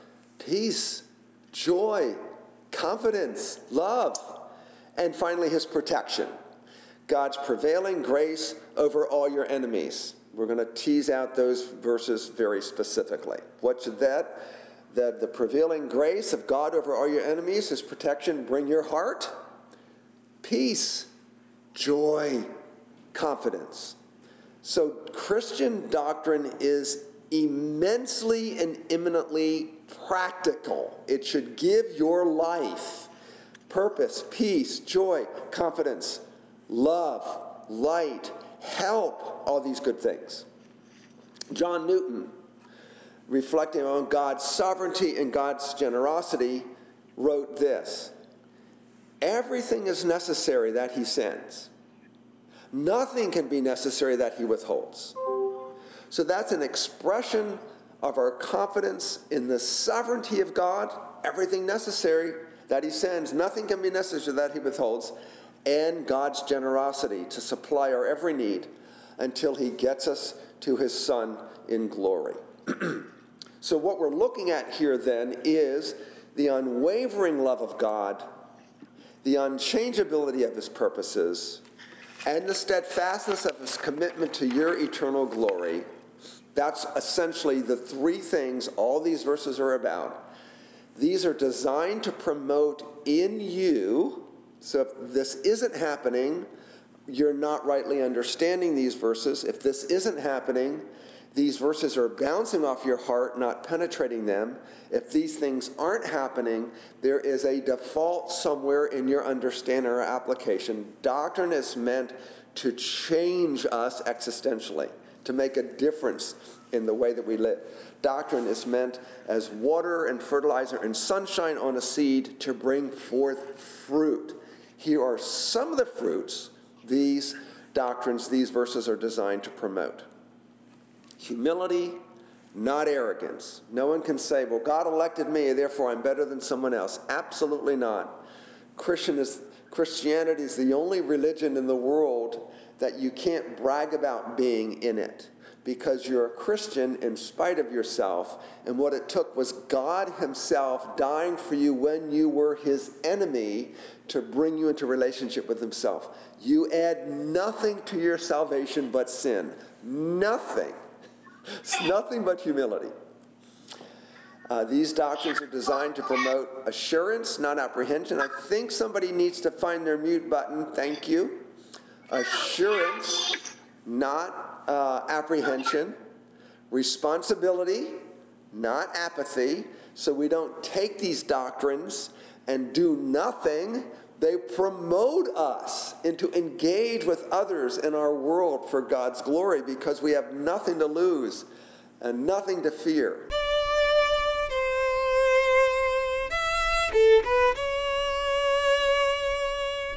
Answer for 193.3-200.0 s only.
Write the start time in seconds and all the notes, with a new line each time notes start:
193.30 D5
194.49 C5
196.30 E5
196.93 A4
197.24 B4
197.55 C#5